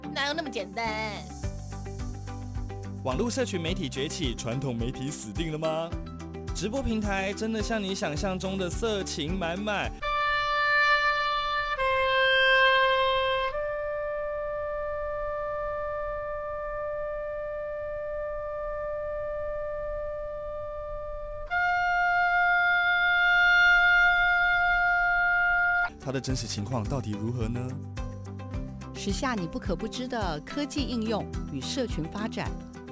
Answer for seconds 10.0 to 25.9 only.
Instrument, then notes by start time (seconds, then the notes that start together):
oboe
10.02 D5
11.77 C5
13.51 D5
21.49 F5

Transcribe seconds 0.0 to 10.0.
哪有那么简单？网络社群媒体崛起，传统媒体死定了吗？直播平台真的像你想象中的色情满满？